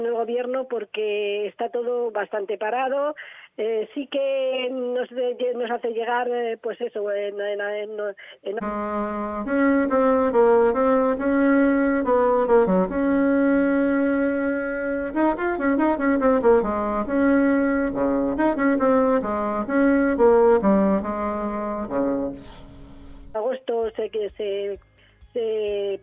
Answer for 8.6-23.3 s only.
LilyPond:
\new Staff \with { instrumentName = "bassoon" } { \time 4/4 \tempo 4 = 140 gis2 cis'4 c'4 | ais4 c'4 cis'2 | b4 ais8 fis8 cis'2~ | cis'2.~ cis'16 dis'8 f'16~ |
f'16 cis'8 dis'8 cis'8 c'8 ais8 gis4 cis'16~ | cis'4.~ cis'16 cis4 dis'8 cis'8 c'16~ | c'8. gis4 cis'4~ cis'16 ais4 | g4 gis2 cis4 | }